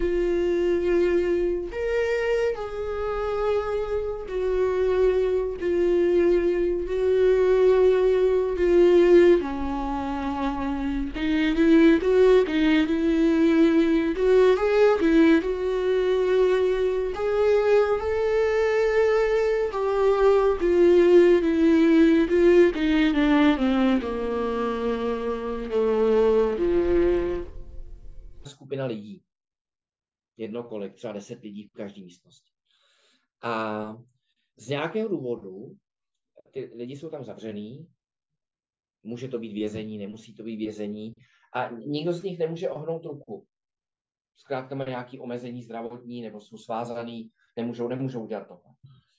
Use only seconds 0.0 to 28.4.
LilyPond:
\new Staff \with { instrumentName = "viola" } { \time 4/4 \tempo 4 = 70 f'2 ais'4 gis'4~ | gis'4 fis'4. f'4. | fis'2 f'4 cis'4~ | cis'4 dis'8 e'8 fis'8 dis'8 e'4~ |
e'8 fis'8 gis'8 e'8 fis'2 | gis'4 a'2 g'4 | f'4 e'4 f'8 dis'8 d'8 c'8 | ais2 a4 f4 | }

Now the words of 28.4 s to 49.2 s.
skupina lidí. Jedno kolik, třeba deset lidí v každé místnosti. A z nějakého důvodu ty lidi jsou tam zavřený, může to být vězení, nemusí to být vězení a nikdo z nich nemůže ohnout ruku. Zkrátka má nějaké omezení zdravotní nebo jsou svázaný, nemůžou, nemůžou udělat tohle.